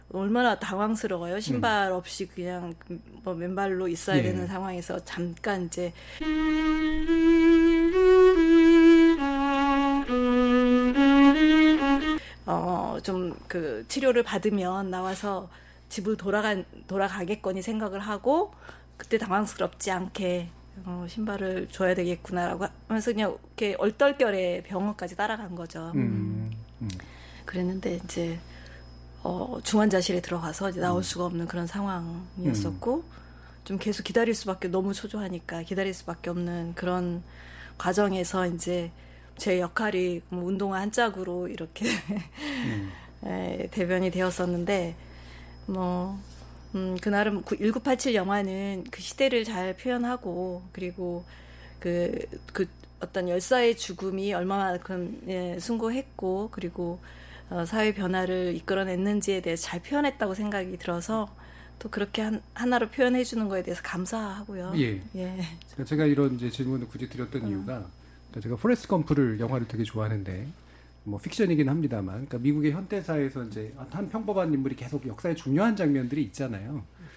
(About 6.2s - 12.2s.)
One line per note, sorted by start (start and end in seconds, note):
6.21 7.06 D#4
7.06 7.92 E4
7.92 8.35 F#4
8.35 9.17 E4
9.17 10.03 C#4
10.08 10.94 B3
10.94 11.34 C#4
11.34 11.77 D#4
11.78 12.00 C#4
12.01 12.18 D#4